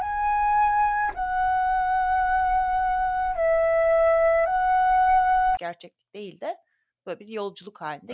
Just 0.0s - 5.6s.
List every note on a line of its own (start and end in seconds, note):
0.00 1.11 G#5
1.14 3.35 F#5
3.35 4.45 E5
4.45 5.57 F#5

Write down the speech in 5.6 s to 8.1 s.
gerçeklik değil de böyle bir yolculuk halinde